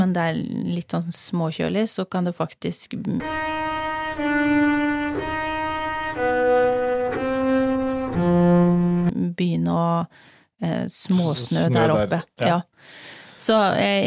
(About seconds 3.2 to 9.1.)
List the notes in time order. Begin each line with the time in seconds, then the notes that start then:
3.20 D#4
4.17 D4
5.19 D#4
6.16 B3
7.15 C4
8.14 F3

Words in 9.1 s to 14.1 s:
begynne å eh, småsnø Snø der der, oppe. ja. Ja. Så jeg,